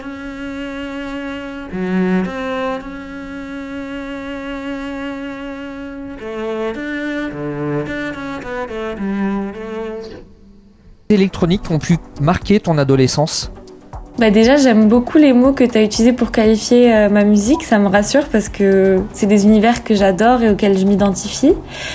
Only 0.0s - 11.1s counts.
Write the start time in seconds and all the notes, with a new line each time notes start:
0.00 C#4
1.72 F#3
2.25 C4
2.81 C#4
6.19 A3
6.75 D4
7.31 D3
7.86 D4
8.14 C#4
8.42 B3
8.68 A3
8.98 G3
9.54 A3